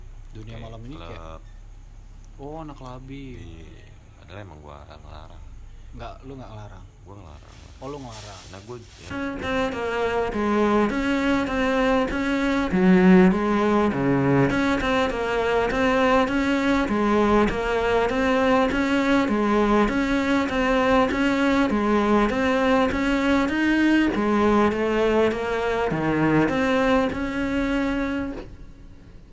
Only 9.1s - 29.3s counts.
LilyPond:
\new Staff \with { instrumentName = "cello" } { \time 4/4 \tempo 4 = 100 cis'8 c'8 ais4 gis4 cis'4 | c'4 cis'4 fis4 gis4 | cis4 cis'8 c'8 ais4 c'4 | cis'4 gis4 ais4 c'4 |
cis'4 gis4 cis'4 c'4 | cis'4 gis4 c'4 cis'4 | dis'4 gis4 a4 ais4 | dis4 c'4 cis'2 | }